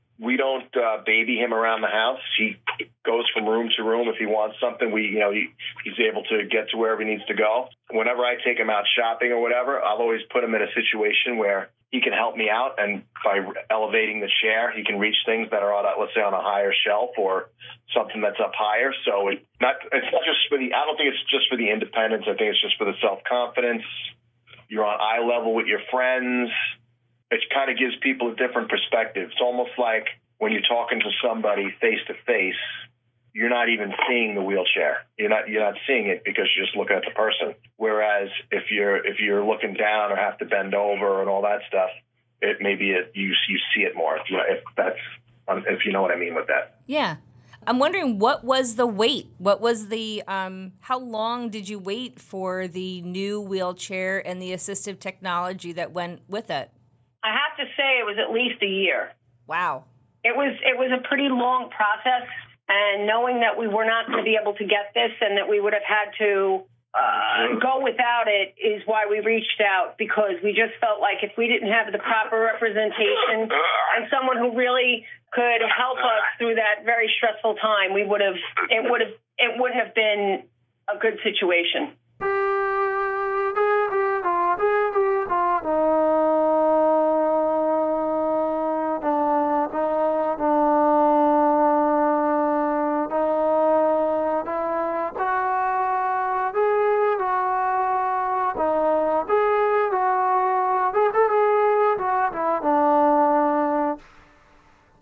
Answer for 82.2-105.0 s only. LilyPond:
\new Staff \with { instrumentName = "trombone" } { \time 4/4 \tempo 4 = 88 g'2 gis'8 g'8 f'8 gis'8 | g'8 f'8 dis'2.~ | dis'2 d'4 dis'4 | d'1 |
dis'2 e'4 fis'4~ | fis'4 gis'4 fis'2 | dis'4 gis'4 fis'4. gis'16 a'16 | gis'4 fis'8 e'8 d'2 | }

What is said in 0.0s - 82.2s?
we don't uh, baby him around the house. He goes from room to room. If he wants something, we, you know, he, he's able to get to wherever he needs to go. Whenever I take him out shopping or whatever, I'll always put him in a situation where he can help me out, and by elevating the chair, he can reach things that are on, a, let's say, on a higher shelf or something that's up higher. So it not, it's not just for the. I don't think it's just for the independence. I think it's just for the self confidence. You're on eye level with your friends it kind of gives people a different perspective. It's almost like when you're talking to somebody face to face, you're not even seeing the wheelchair. You're not you're not seeing it because you're just looking at the person. Whereas if you're if you're looking down or have to bend over and all that stuff, it maybe it, you you see it more. If, that's um, if you know what I mean with that. Yeah. I'm wondering what was the wait? What was the um, how long did you wait for the new wheelchair and the assistive technology that went with it? I have to say it was at least a year. Wow. It was it was a pretty long process and knowing that we were not going to be able to get this and that we would have had to uh, go without it is why we reached out because we just felt like if we didn't have the proper representation and someone who really could help us through that very stressful time, we would have it would have it would have been a good situation.